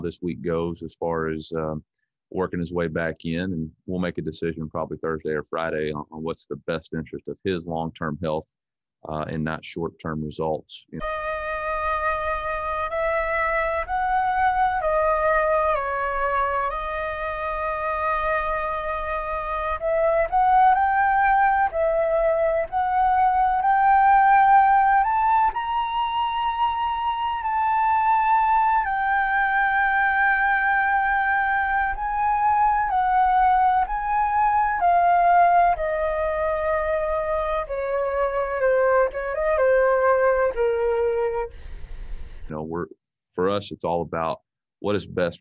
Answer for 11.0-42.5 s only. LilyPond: \new Staff \with { instrumentName = "flute" } { \time 4/4 \tempo 4 = 63 dis''2 e''4 fis''4 | dis''4 cis''4 dis''2~ | dis''4~ dis''16 e''8 fis''8 g''4 e''8.~ | e''16 fis''4 g''4. a''8 ais''8.~ |
ais''4~ ais''16 a''4. g''4~ g''16~ | g''2 gis''4 fis''4 | gis''4 f''4 dis''2 | cis''4 c''8 cis''16 dis''16 c''4 ais'4 | }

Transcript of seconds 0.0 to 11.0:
this week goes as far as um, working his way back in. And we'll make a decision probably Thursday or Friday on, on what's the best interest of his long term health uh, and not short term results. You